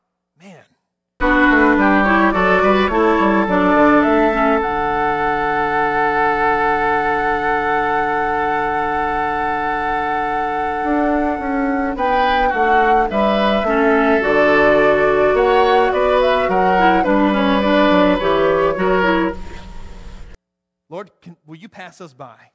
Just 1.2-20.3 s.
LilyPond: <<
  \new Staff \with { instrumentName = "flute" } { \time 4/4 \tempo 4 = 106 b'4. cis''8 d''4 cis''4 | d''4 e''4 fis''2~ | fis''1~ | fis''1~ |
fis''2. g''4 | fis''4 e''2 d''4~ | d''4 fis''4 d''8 e''8 fis''4 | b'8 cis''8 d''4 cis''2 | }
  \new Staff \with { instrumentName = "oboe" } { \time 4/4 fis'4 g'4 a'8 b'8 a'4~ | a'1~ | a'1~ | a'1~ |
a'2. b'4 | fis'4 b'4 a'2~ | a'4 cis''4 b'4 ais'4 | b'2. ais'4 | }
  \new Staff \with { instrumentName = "clarinet" } { \time 4/4 d'4. e'8 fis'4 e'4 | d'4. cis'8 d'2~ | d'1~ | d'1~ |
d'1~ | d'2 cis'4 fis'4~ | fis'2.~ fis'8 e'8 | d'8 cis'8 d'4 g'4 fis'8 e'8 | }
  \new Staff \with { instrumentName = "bassoon" } { \time 4/4 b8 a8 g4 fis8 g8 a8 g8 | fis8 d8 a4 d2~ | d1~ | d1~ |
d4 d'4 cis'4 b4 | a4 g4 a4 d4~ | d4 ais4 b4 fis4 | g4. fis8 e4 fis4 | }
>>